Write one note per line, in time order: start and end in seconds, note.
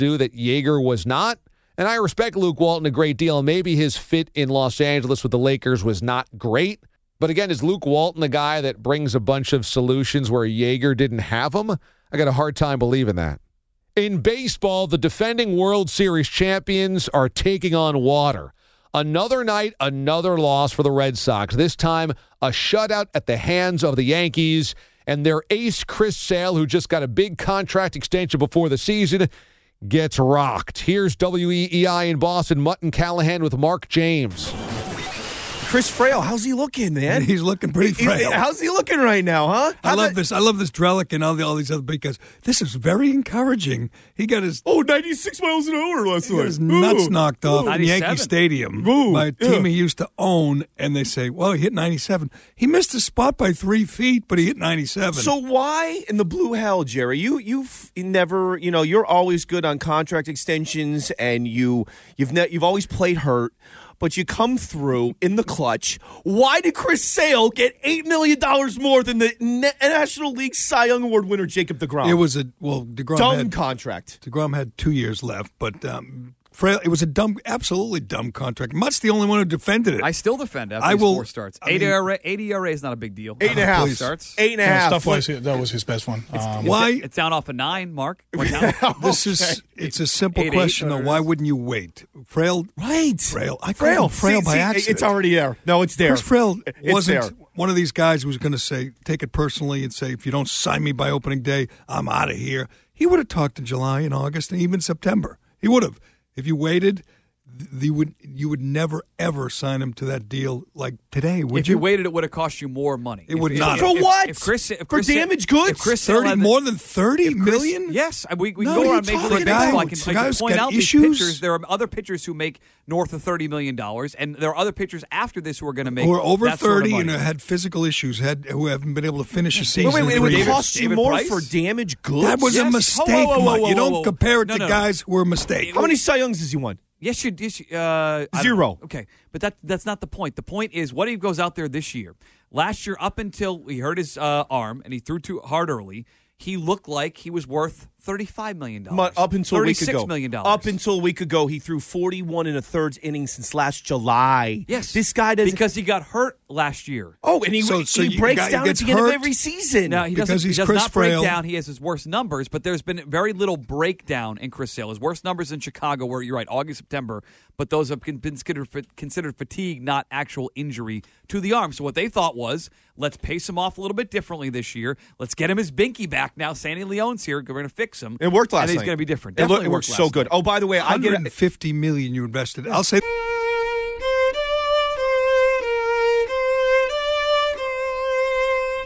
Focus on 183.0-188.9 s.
183.00 183.98 A#4
184.00 184.33 C5
184.33 184.97 D5
184.97 185.61 C5
185.61 186.26 A#4
186.28 186.89 C5
186.89 187.54 D5
187.57 188.85 C5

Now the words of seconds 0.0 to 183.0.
do that Joerger was not? And I respect Luke Walton a great deal. Maybe his fit in Los Angeles with the Lakers was not great. But again, is Luke Walton the guy that brings a bunch of solutions where Joerger didn't have them? I got a hard time believing that. In baseball, the defending World Series champions are taking on water. Another night, another loss for the Red Sox. This time, a shutout at the hands of the Yankees and their ace, Chris Sale, who just got a big contract extension before the season, gets rocked. Here's WEEI in Boston, Mutton Callahan with Mark James. Chris Frail, how's he looking, man? He's looking pretty He- he- frail. How's he looking right now, huh? I love the- this. I love this Drellick and all, the, all these other because this is very encouraging. He got his Oh, 96 miles an hour last he night. his nuts Ooh. knocked off in Yankee Stadium Ooh, by a team yeah. he used to own, and they say, "Well, he hit 97. He missed a spot by three feet, but he hit 97." So why in the blue hell, Jerry? You you've never, you know, you're always good on contract extensions, and you you've ne- you've always played hurt, but you come through in the clutch. Why did Chris Sale get eight million dollars more than the National League Cy Young Award winner Jacob Degrom? it was a well, Degrom dumb had, contract. Degrom had two years left, but um, frail. It was a dumb, absolutely dumb contract. Mutt's the only one who defended it. I still defend after I will- four starts. I Eight mean- ERA, eight ERA is not a big deal. Eight and a half please. starts. Eight and a Yeah, half. stuff wise, that was his best one. Um, Why? It's down off a nine, Mark. Right now. This is it's a simple Eight, eight, question though. Why wouldn't you wait? Frail, Right. frail. I Frail. frail See- by see, accident. It's already there. No, it's there. Chris Frail It's wasn't there. one of these guys who was going to say, take it personally and say, if you don't sign me by opening day, I'm out of here. He would have talked in July and August and even September. He would have. If you waited, you would you would never ever sign him to that deal like today, would if you waited, it would have cost you more money. It would If- not. if- For what? If Chris, if For Chris damaged goods? If Chris Thirty had- more than thirty Chris- million? Yes, we, we No, go you on Major talk- guy- I can, a I guy can point got out these issues? pitchers. There are other pitchers who make north of thirty million dollars, and there are other pitchers after this who are going to make Who are over that sort of thirty and had physical issues, had who haven't been able to finish a season. Wait, wait, wait, it would three cost you David more Price? for damaged goods. That was a mistake, Whoa, whoa, whoa, You don't compare it to guys who were a mistake. How many Cy Youngs has he won? Yes, you. Yes, you- uh, Zero. Okay, but that that's not the point. The point is what he goes out there this year. Last year, up until he hurt his uh, arm and he threw too hard early, he looked like he was worth thirty-five million dollars. Up until a week ago. $36 million. Up until a week ago, he threw 41 and a third innings since last July. yes, This guy doesn't. because he got hurt last year. oh, and he, So- he so you- breaks guy down at the end of every season. No, he Because doesn't. he's he does Chris not break Frail. down. He has his worst numbers, but there's been very little breakdown in Chris Sale. His worst numbers in Chicago, where you're right, August, September, but those have been considered considered fatigue, not actual injury to the arm. So what they thought was, let's pace him off a little bit differently this year. Let's get him his binky back now. Sandy Leone's here. We're going to fix him. It worked last and he's going to be different. It, Definitely it worked worked so good. night. Oh, by the way, I get fifty million you invested. I'll say